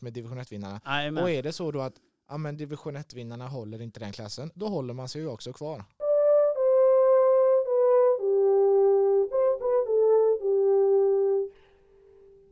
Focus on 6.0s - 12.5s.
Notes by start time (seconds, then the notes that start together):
6.00 D5
6.55 C5
7.65 B4
8.18 G4
9.31 C5
9.60 B4
9.85 A4
10.40 G4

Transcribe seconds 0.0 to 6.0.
med division 1-vinnarna. Jajamän. Och är det så då att ja, men division 1-vinnarna håller inte den klassen, då håller man sig ju också kvar.